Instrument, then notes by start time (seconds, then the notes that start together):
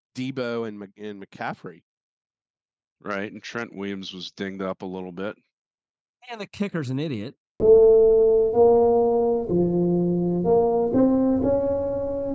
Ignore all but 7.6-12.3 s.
tuba
7.60 A3
8.53 A#3
9.49 F3
10.44 A#3
10.93 C4
11.42 C#4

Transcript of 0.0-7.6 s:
Deebo and Mc- and McCaffrey. Right, and Trent Williams was dinged up a little bit. And the kicker's an idiot.